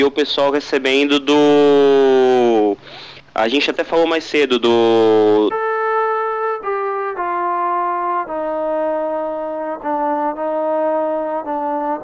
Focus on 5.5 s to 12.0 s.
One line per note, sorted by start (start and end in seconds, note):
5.50 6.61 A4
6.63 7.16 G4
7.16 8.27 F4
8.27 9.80 D#4
9.82 10.35 D4
10.35 11.44 D#4
11.44 12.00 D4